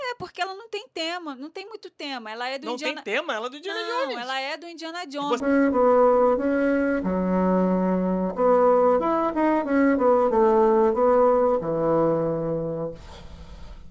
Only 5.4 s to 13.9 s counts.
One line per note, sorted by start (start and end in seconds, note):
5.40 5.71 C#4
5.71 6.37 B3
6.37 7.02 C#4
7.03 8.33 F#3
8.35 8.99 B3
8.99 9.32 E4
9.35 9.65 D#4
9.65 9.97 C#4
9.97 10.30 B3
10.30 10.93 A3
10.93 11.58 B3
11.60 12.91 E3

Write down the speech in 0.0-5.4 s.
É porque ela não tem tema, não tem muito tema. Ela é do Não Indiana. tem tema, ela é do Indiana não, Jones. ela é do Indiana E Jones.